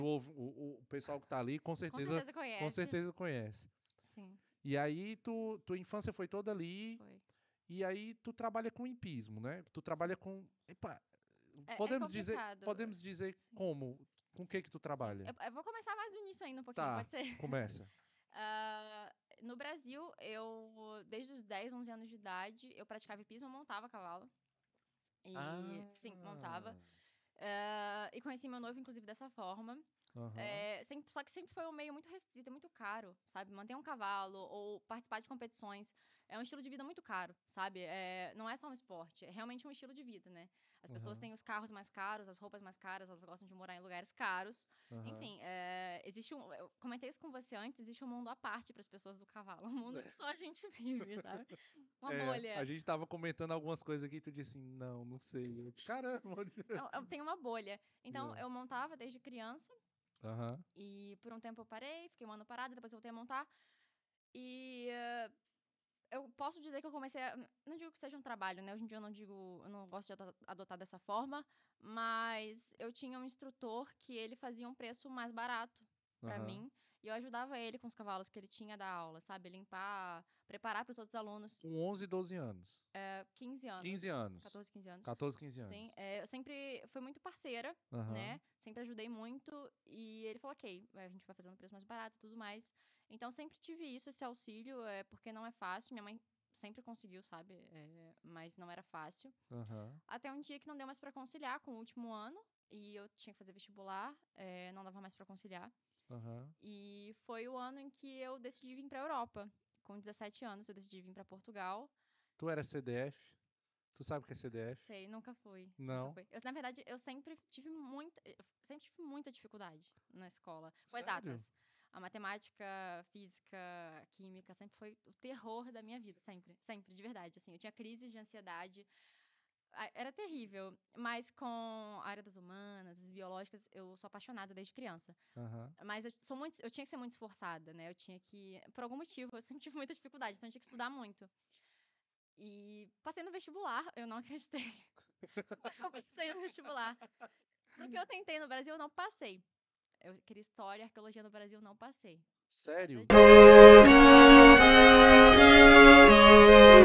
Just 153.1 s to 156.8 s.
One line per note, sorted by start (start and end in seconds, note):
153.10 153.85 G#3
153.10 153.81 G#4
153.10 153.84 C5
153.10 153.86 D#5
153.81 154.58 A#3
153.81 154.56 C#4
153.81 154.59 C#5
153.81 155.36 F#5
154.58 155.33 C4
154.58 156.65 G#4
154.58 155.72 D#5
155.35 156.07 C#4
155.35 156.09 F5
155.73 156.46 C#5
156.07 156.82 G#3
156.07 156.84 D#5
156.46 156.84 C5
156.68 156.85 F#4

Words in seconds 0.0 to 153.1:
comunidade. o, o pessoal que tá ali com Com certeza, certeza conhece. com certeza conhece. Sim, E aí, tu, tua infância foi toda ali, foi. E aí tu trabalha com hipismo, né? Tu trabalha com. Epa, É- é podemos dizer, complicado. podemos dizer Sim. como? Com o que que tu trabalha? Eu, eu vou começar mais do início ainda um pouquinho, Tá. pode ser? Começa. Ah, no Brasil, eu, desde os 10, 11 anos de idade, eu praticava hipismo, eu montava cavalo. E, sim, montava. Ah, e conheci meu noivo, inclusive, dessa forma. Aham. É, sempre- só que sempre foi um meio muito restrito, é muito caro, sabe? Manter um cavalo ou participar de competições é um estilo de vida muito caro, sabe? É, não é só um esporte, é realmente um estilo de vida, né? As pessoas têm os carros mais caros, as roupas mais caras, elas gostam de morar em lugares caros. aham. Enfim, é, existe um. Eu comentei isso com você antes, existe um mundo à parte para as pessoas do cavalo. Um mundo que só a gente vive, sabe? Uma É, bolha. A gente tava comentando algumas coisas aqui e tu disse assim, não, não sei. Caramba. Eu, eu tenho uma bolha. Então, É. eu montava desde criança. Aham. E por um tempo eu parei, fiquei um ano parada, depois eu voltei a montar. E eh, eu posso dizer que eu comecei a. Não digo que seja um trabalho, né? Hoje em dia eu não digo. Eu não gosto de ado- adotar dessa forma. Mas eu tinha um instrutor que ele fazia um preço mais barato pra aham. mim. E eu ajudava ele com os cavalos que ele tinha da aula, sabe? Limpar, preparar para os outros alunos. Com 11, 12 anos. Eh, 15 anos. 15 anos. 14, 15 anos. 14, 15 anos. Sim, eh, eu sempre fui muito parceira Aham. né? Sempre ajudei muito. E ele falou, ok, a gente vai fazendo preço mais barato e tudo mais. Então, sempre tive isso, esse auxílio, é, porque não é fácil. Minha mãe sempre conseguiu, sabe? É, mas não era fácil. Aham. Até um dia que não deu mais pra conciliar com o último ano. E eu tinha que fazer vestibular, é, não dava mais pra conciliar. Aham. E foi o ano em que eu decidi vir pra Europa. Com 17 anos, eu decidi vir pra Portugal. Tu era CDF? Tu sabe o que é CDF? Sei, nunca fui. nunca Não. fui. Eu, na verdade, eu sempre tive muita, sempre tive muita dificuldade na escola. Com Sério? exatas. A matemática, física, química sempre foi o terror da minha vida, sempre, sempre, de verdade. Assim, eu tinha crises de ansiedade. Era terrível, mas com a área das humanas, as biológicas, eu sou apaixonada desde criança. Aham. Mas eu sou muito, eu tinha que ser muito esforçada, né? Eu tinha que, por algum motivo, eu sempre tive muita dificuldade, então eu tinha que estudar muito. E passei no vestibular, eu não acreditei. eu passei no vestibular. O que eu tentei no Brasil, eu não passei. Eu queria história, arqueologia no Brasil, não passei. Sério?